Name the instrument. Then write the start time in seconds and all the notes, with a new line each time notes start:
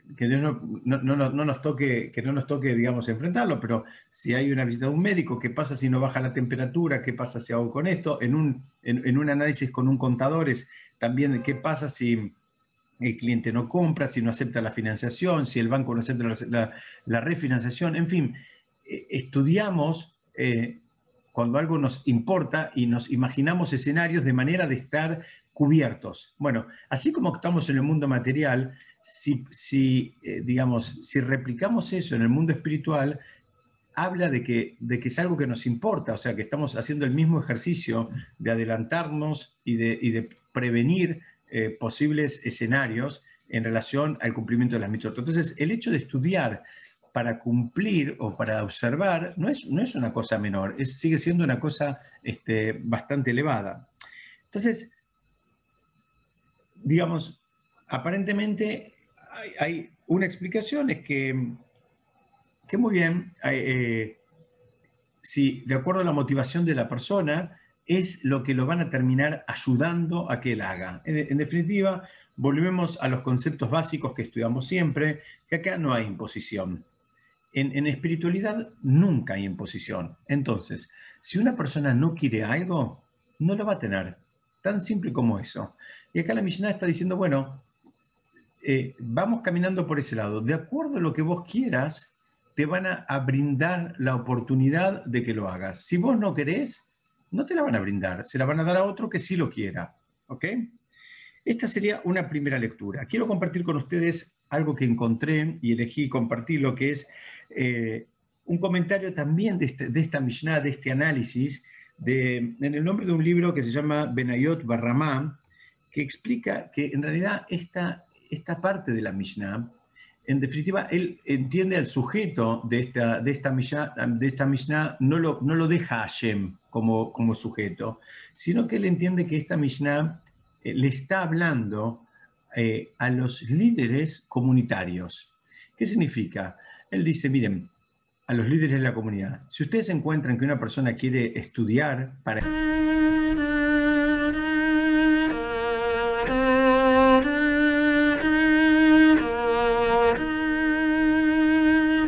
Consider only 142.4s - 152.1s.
cello
142.42 D#4
143.36 D4
144.33 D#4
145.30 A#3
146.27 C4
147.22 D4
148.20 D#4
149.19 A#3
150.16 D#4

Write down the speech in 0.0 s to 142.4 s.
que no, nos toque, que no nos toque, digamos, enfrentarlo, pero si hay una visita de un médico, ¿qué pasa si no baja la temperatura? ¿Qué pasa si hago con esto? En un, en un análisis con un contador es también qué pasa si el cliente no compra, si no acepta la financiación, si el banco no acepta la, refinanciación, en fin, eh, estudiamos eh, cuando algo nos importa y nos imaginamos escenarios de manera de estar cubiertos. Bueno, así como estamos en el mundo material, si, si eh, digamos, si replicamos eso en el mundo espiritual, habla de que, de que es algo que nos importa, o sea, que estamos haciendo el mismo ejercicio de adelantarnos y de, de prevenir eh, posibles escenarios en relación al cumplimiento de las mitzvot. Entonces, el hecho de estudiar para cumplir o para observar no es, no es una cosa menor, sigue siendo una cosa este, bastante elevada. Entonces, digamos, aparentemente hay, una explicación, es que, que muy bien, eh, si de acuerdo a la motivación de la persona, es lo que lo van a terminar ayudando a que él haga. En, definitiva, volvemos a los conceptos básicos que estudiamos siempre, que acá no hay imposición. En, en, espiritualidad nunca hay imposición. Entonces, si una persona no quiere algo, no lo va a tener. Tan simple como eso. Y acá la Mishnah está diciendo, bueno, eh, vamos caminando por ese lado. De acuerdo a lo que vos quieras, te van a, brindar la oportunidad de que lo hagas. Si vos no querés, no te la van a brindar, se la van a dar a otro que sí lo quiera. ¿Ok? Esta sería una primera lectura. Quiero compartir con ustedes algo que encontré y elegí compartir, lo que es eh, un comentario también de, este, de, esta Mishnah, de este análisis, de, en el nombre de un libro que se llama Benayot Barramá, que explica que en realidad esta, esta parte de la Mishnah, en definitiva, él entiende al sujeto de esta, de esta, Mishnah, de esta Mishnah no, lo, no lo deja a Hashem como, como sujeto, sino que él entiende que esta Mishnah eh, le está hablando eh, a los líderes comunitarios. ¿Qué significa? Él dice, miren, a los líderes de la comunidad, si ustedes encuentran que una persona quiere estudiar para